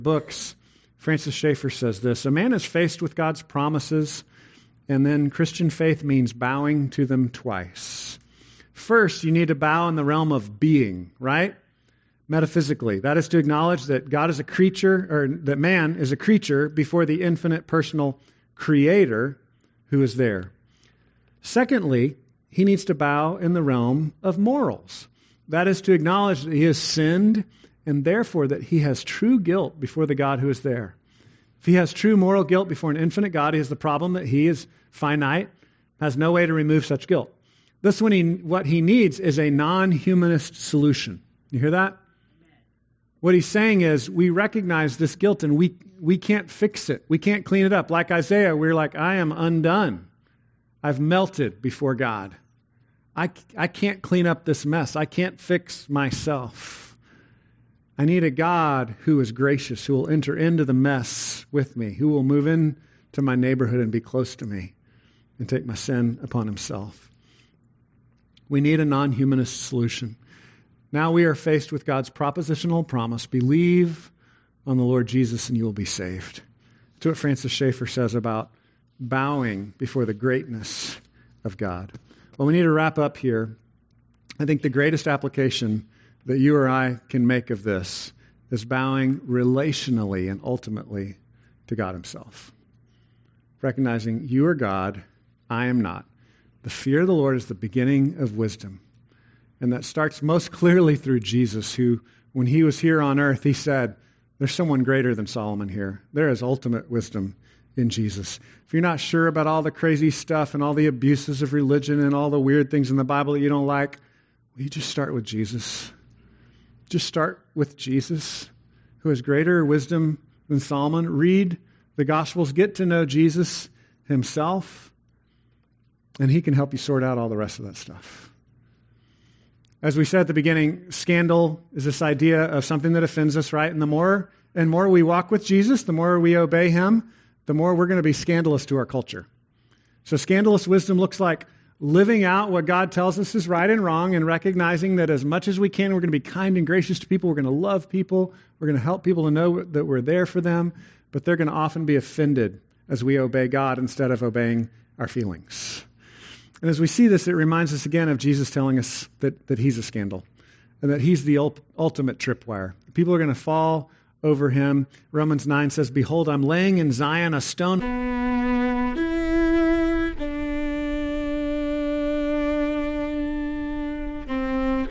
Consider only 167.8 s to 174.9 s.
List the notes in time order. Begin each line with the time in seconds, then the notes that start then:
167.80 B3
168.96 E4
170.19 D4
174.27 C4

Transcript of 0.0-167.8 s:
books, Francis Schaeffer says this A man is faced with God's promises, and then Christian faith means bowing to them twice. First, you need to bow in the realm of being, right? Metaphysically. That is to acknowledge that God is a creature, or that man is a creature before the infinite personal creator who is there. Secondly, he needs to bow in the realm of morals. That is to acknowledge that he has sinned and therefore that he has true guilt before the God who is there. If he has true moral guilt before an infinite God, he has the problem that he is finite, has no way to remove such guilt. This when he, what he needs is a non humanist solution. You hear that? What he's saying is, we recognize this guilt and we, we can't fix it. We can't clean it up. Like Isaiah, we're like, I am undone. I've melted before God. I, I can't clean up this mess. I can't fix myself. I need a God who is gracious, who will enter into the mess with me, who will move into my neighborhood and be close to me and take my sin upon himself. We need a non humanist solution. Now we are faced with God's propositional promise believe on the Lord Jesus and you will be saved. That's what Francis Schaeffer says about bowing before the greatness of God. Well, we need to wrap up here. I think the greatest application that you or I can make of this is bowing relationally and ultimately to God Himself. Recognizing you are God, I am not. The fear of the Lord is the beginning of wisdom. And that starts most clearly through Jesus, who, when he was here on earth, he said, There's someone greater than Solomon here. There is ultimate wisdom in Jesus. If you're not sure about all the crazy stuff and all the abuses of religion and all the weird things in the Bible that you don't like, you just start with Jesus? Just start with Jesus, who has greater wisdom than Solomon. Read the Gospels, get to know Jesus himself, and he can help you sort out all the rest of that stuff. As we said at the beginning, scandal is this idea of something that offends us, right? And the more and more we walk with Jesus, the more we obey him, the more we're going to be scandalous to our culture. So, scandalous wisdom looks like living out what God tells us is right and wrong and recognizing that as much as we can, we're going to be kind and gracious to people. We're going to love people. We're going to help people to know that we're there for them. But they're going to often be offended as we obey God instead of obeying our feelings. And as we see this, it reminds us again of Jesus telling us that, that he's a scandal and that he's the ultimate tripwire. People are going to fall over him. Romans 9 says, Behold, I'm laying in Zion a stone